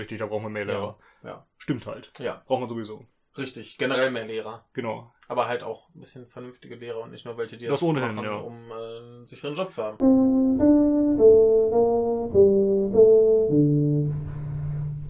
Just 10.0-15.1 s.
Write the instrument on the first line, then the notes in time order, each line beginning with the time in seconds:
tuba
10.00 C4
10.59 D4
11.18 A3
11.71 A#3
12.33 G3
12.93 A3
13.49 D3